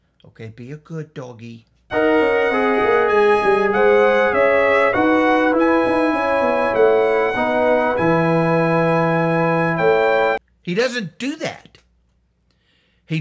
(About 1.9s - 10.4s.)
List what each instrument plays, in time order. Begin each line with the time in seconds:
1.90 tuba D#4, trombone A#4, horn D#5, trumpet F#5
2.20 tuba C#4
2.49 tuba C4, trombone G#4
2.83 tuba A#3
3.08 tuba G#3, trumpet G#5
3.43 tuba G3
3.73 tuba G#3, horn C5, trumpet F#5
4.32 tuba C#4, horn C#5, trumpet E5
4.92 tuba D#4, trombone F#4, horn B4, trumpet F#5
5.52 trombone E4, tuba E4
5.58 trumpet G#5
5.86 tuba D#4
6.12 tuba C#4, horn C#5
6.41 tuba B3
6.74 tuba A3, trumpet F#5
7.34 tuba B3, trombone D#4, horn B4
7.96 tuba E3, trombone E4, trumpet G#5
9.76 tuba A3, horn C#5, trumpet G5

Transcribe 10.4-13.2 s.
He doesn't do that. He